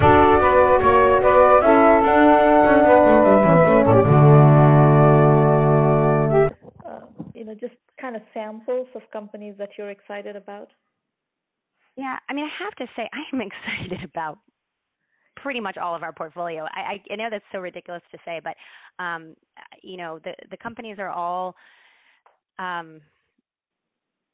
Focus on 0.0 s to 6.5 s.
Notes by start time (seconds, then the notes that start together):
0.00 D4 F#4 A4 D5
0.39 B3 B4
0.79 A#3 C#5
1.21 B3 B4 D5
1.61 C#4 E4 A4 E5
2.02 D4 F#5
2.65 C#4
2.84 B3 B4
3.05 A3
3.23 G3 E5
3.43 E3 C#4
3.53 B3
3.65 A3 C#4
3.84 A2 A4 D5
3.93 G4
4.04 D3 A3 F#4
6.28 G4 E5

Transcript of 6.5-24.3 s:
uh, you know, just kind of samples of companies that you're excited about? Yeah, I mean, I have to say, I am excited about pretty much all of our portfolio. I, I know that's so ridiculous to say, but um, you know, the the companies are all, um,